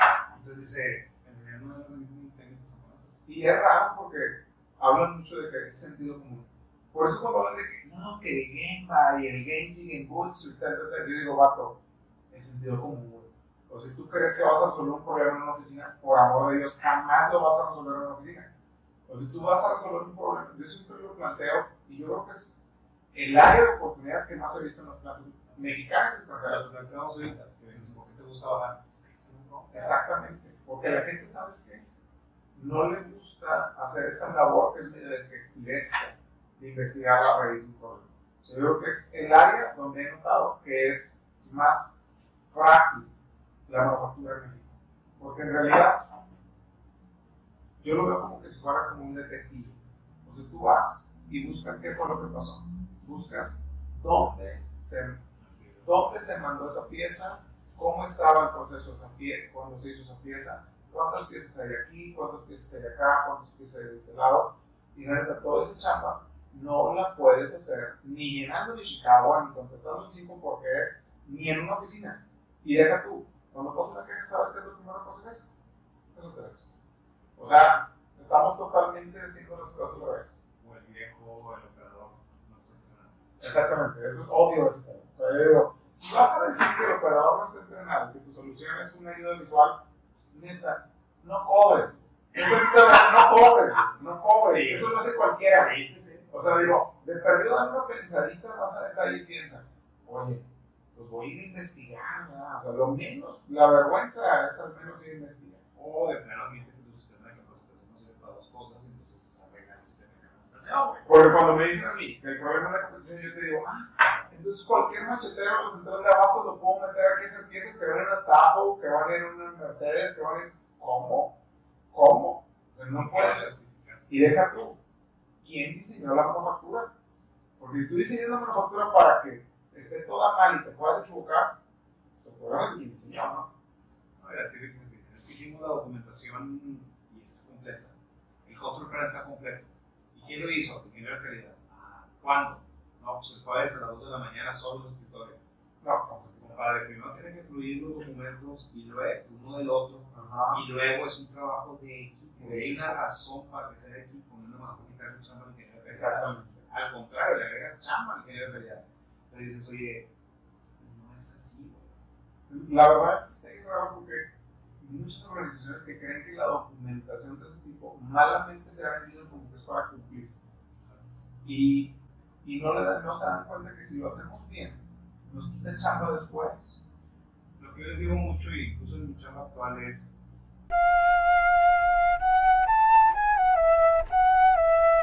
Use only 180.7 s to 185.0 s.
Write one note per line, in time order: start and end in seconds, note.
180.70 182.19 F5
182.19 182.66 F#5
182.66 183.13 A5
183.14 183.36 G#5
183.36 183.55 F#5
183.55 184.02 E5
184.09 184.55 F#5
184.55 185.02 E5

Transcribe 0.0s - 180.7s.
Entonces dice, en realidad no ningún técnicos japoneses. Y es raro porque hablan mucho de que es sentido común. Por eso cuando hablan de que no, que el Gemba y el Genji en Butsu y tal, tal, tal, yo digo, vato, es sentido común. O si tú crees que vas a resolver un problema en una oficina, por amor de Dios, jamás lo vas a resolver en una oficina. O si tú vas a resolver un problema, yo siempre lo planteo y yo creo que es el área de oportunidad que más he visto en las plantas mexicanas extranjeras. que acabamos ahorita, que dices, ¿por qué te gusta bajar? Exactamente, porque la gente, ¿sabes qué? No le gusta hacer esa labor que es medio detectivesca de investigar la raíz de un problema. Yo creo que es el área donde he notado que es más frágil la manufactura en México. Porque en realidad yo lo veo como que si fuera como un detective. O sea, tú vas y buscas qué fue lo que pasó. Buscas dónde se dónde se mandó esa pieza, cómo estaba el proceso de esa pieza, cuando se hizo esa pieza, cuántas piezas hay aquí, cuántas piezas hay acá, cuántas piezas hay de este lado. Y la neta, toda esa chamba no la puedes hacer ni llenando ni Chicago, ni contestando un 5 porque es, ni en una oficina. Y deja tú, cuando pasa una queja, ¿sabes qué es lo primero que pasa en eso? Es hacer eso. O sea, estamos totalmente haciendo las cosas al revés. O el viejo, o el operador, no estoy entrenado. Exactamente, eso es obvio ese tema. O sea, yo digo, si vas a decir que el operador no está entrenado, que tu solución es una ayuda visual, neta, no cobres. Eso es no cobres, no cobres. Sí. Eso lo hace cualquiera. Sí, sí, sí. O sea, digo, de perdido dame una pensadita, vas a detalle y piensa, oye, pues voy a ir a investigar, ¿verdad? O sea, lo menos, la vergüenza es al menos ir a investigar. O de plano admite que tu sistema de capacitación no sirve para dos cosas, entonces arregla el sistema de capacitación. No. Porque cuando me dicen a mí que el problema de la competición, yo te digo, ah, entonces cualquier machetero de la central de abasto lo puedo meter aquí esas piezas que van en una Tahoe, que van en una Mercedes, que van en. ¿Cómo? ¿Cómo? O sea, no puede ser. Y deja tú, ¿quién diseñó la manufactura? Porque si tú diseñas la manufactura para que esté toda mal y te puedas equivocar, pues el problema es quien diseñó, ¿no? No, era es que hicimos la documentación y está completa. El control plan está completo. ¿Y quién lo hizo? El ingeniero de calidad. Ah, ¿Cuándo? No, pues el jueves a las 2 de la mañana solo en el escritorio. No, pues, ¿Cómo Padre, primero tienen que fluir los documentos y luego uno del otro. Ajá. Y luego es un trabajo de equipo. Y hay una razón para que sea equipo, no nomás porque quitarle chamba al ingeniero. Exactamente. Al contrario, le agregas chamba al ingeniero de calidad. Pero dices, oye, no es así, güey. La verdad es que está bien raro porque muchas organizaciones que creen que la documentación de ese tipo malamente se ha vendido como que es para cumplir. Y, y no, le no se dan cuenta que si lo hacemos bien, nos quita chamba después. Lo que yo les digo mucho, y incluso en mi chamba actual, es